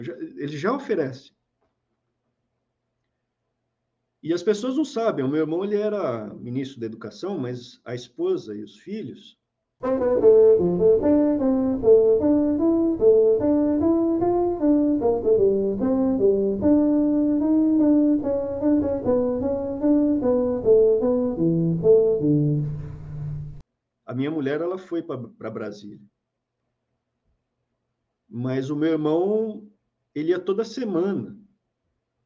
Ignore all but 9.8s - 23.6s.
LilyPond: \new Staff \with { instrumentName = "tuba" } { \time 4/4 \tempo 4 = 150 c'8 b8 a4 f8 a8 d'4 | c'4 a4 d'4 e'4 | a4 d'4 e'4 f'4 | d'4 ais8 a8 g4 c'4 |
g4 d'2 dis'4 | d'4 cis'4 d'8 cis'8 b4 | cis'4 d'4 b4 a4 | b4 e4 a4 d4 | }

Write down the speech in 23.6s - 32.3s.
a minha mulher ela foi para Brasília. Mas o meu irmão ele ia toda semana